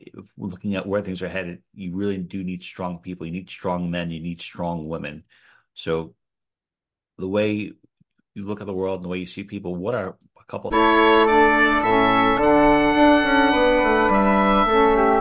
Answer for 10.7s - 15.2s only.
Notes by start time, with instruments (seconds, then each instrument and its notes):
10.70 bassoon A3, saxophone E4, flute A4, oboe C#5
11.26 saxophone D4, oboe D5
11.82 bassoon A2, saxophone C#4, oboe E5
12.37 bassoon D3, saxophone D4, oboe F#5
12.95 bassoon D4
13.23 bassoon C#4
13.51 bassoon B3, flute B4
13.82 bassoon A3
14.08 bassoon G3, oboe E5
14.64 bassoon A3, saxophone C#4, flute A4
14.96 flute G4